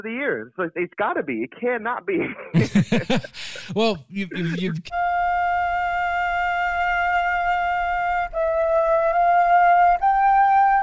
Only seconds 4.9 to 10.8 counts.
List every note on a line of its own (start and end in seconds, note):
4.90 8.28 F5
8.33 9.13 E5
9.13 9.97 F5
10.00 10.83 G5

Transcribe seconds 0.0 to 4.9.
of the year. It's, like, it's got to be. It cannot be. well, you've, you've,